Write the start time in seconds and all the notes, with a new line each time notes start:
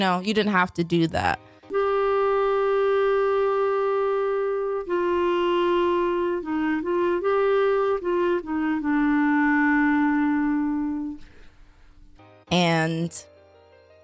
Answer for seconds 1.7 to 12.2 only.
1.70 G4
4.86 F4
6.42 D#4
6.82 F4
7.20 G4
8.01 F4
8.42 D#4
8.81 D4